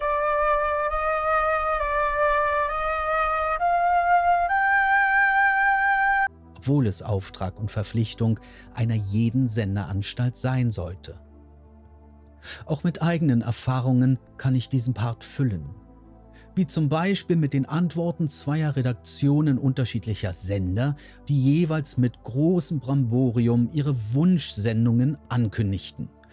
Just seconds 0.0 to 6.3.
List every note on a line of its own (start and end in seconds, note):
0.00 0.89 D5
0.89 1.79 D#5
1.79 2.68 D5
2.69 3.58 D#5
3.59 4.48 F5
4.48 6.27 G5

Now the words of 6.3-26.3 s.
Obwohl es Auftrag und Verpflichtung einer jeden Senderanstalt sein sollte. Auch mit eigenen Erfahrungen kann ich diesen Part füllen wie zum Beispiel mit den Antworten zweier Redaktionen unterschiedlicher Sender, die jeweils mit großem Bramborium ihre Wunschsendungen ankündigten.